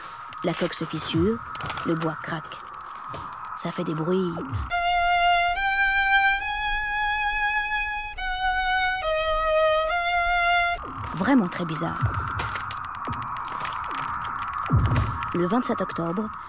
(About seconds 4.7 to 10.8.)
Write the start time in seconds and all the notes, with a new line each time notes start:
4.70 F5
5.55 G5
6.40 G#5
8.17 F#5
9.02 D#5
9.89 F5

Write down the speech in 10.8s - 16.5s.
vraiment très bizarres. Le 27 octobre,